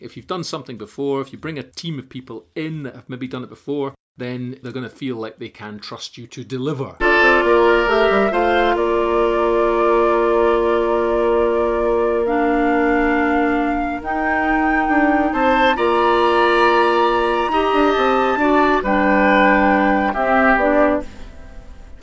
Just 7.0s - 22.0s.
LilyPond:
<<
  \new Staff \with { instrumentName = "flute" } { \time 4/4 \tempo 4 = 137 d''2 e''4 f''4 | d''1~ | d''1 | f''1 |
g''2. a''4 | ais''1~ | ais''4 a''2 g''4~ | g''2 e''4 d''4 | }
  \new Staff \with { instrumentName = "oboe" } { \time 4/4 a'4 ais'2 c''4 | ais'1~ | ais'1~ | ais'1~ |
ais'2. c''4 | d''1 | dis''2 d''4 b'4~ | b'2 g'2 | }
  \new Staff \with { instrumentName = "clarinet" } { \time 4/4 f'2 g'4 f'4~ | f'1~ | f'1 | d'1 |
dis'1 | f'1 | g'2 fis'4 d'4~ | d'2 c'4 d'4 | }
  \new Staff \with { instrumentName = "bassoon" } { \time 4/4 d'8 c'8 ais4 a8 g8 a4 | ais1~ | ais1~ | ais1 |
dis'2 d'4 c'4 | ais1 | dis'8 d'8 c'4 d'4 g4~ | g2 c'4 b4 | }
>>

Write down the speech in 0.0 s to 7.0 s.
If you've done something before, if you bring a team of people in that have maybe done it before, then they're going to feel like they can trust you to deliver.